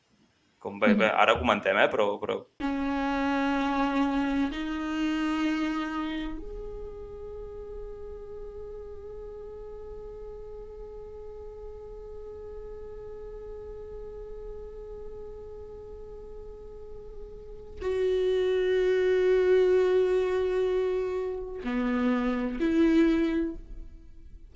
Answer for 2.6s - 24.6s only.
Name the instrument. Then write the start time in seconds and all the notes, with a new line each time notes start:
viola
2.60 C#4
4.51 D#4
6.37 G#4
17.81 F#4
21.63 B3
22.60 E4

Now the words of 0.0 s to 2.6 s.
Com, bé, bé, ara ho comentem, eh? Però, però